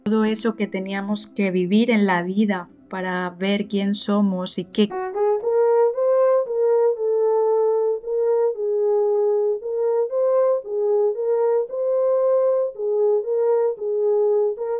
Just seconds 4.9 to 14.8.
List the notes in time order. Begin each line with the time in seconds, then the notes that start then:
4.90 F#4
5.14 G#4
5.42 A#4
5.94 C5
6.46 A#4
6.96 A4
8.03 A#4
8.55 G#4
9.61 A#4
10.09 C5
10.64 G#4
11.14 A#4
11.69 C5
12.75 G#4
13.23 A#4
13.77 G#4
14.57 A#4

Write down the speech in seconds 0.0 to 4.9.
todo eso que teníamos que vivir en la vida para ver quién somos y qué